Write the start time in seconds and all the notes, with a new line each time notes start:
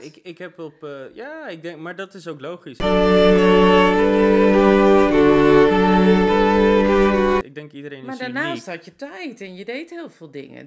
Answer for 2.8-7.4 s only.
2.80 F#3 D4 A4 D5
3.36 C#5
3.96 G3 B4
4.53 G4
5.10 D3 F#4 A4
5.69 F#3 A4
6.27 G3 B4
6.86 G4
7.13 F#4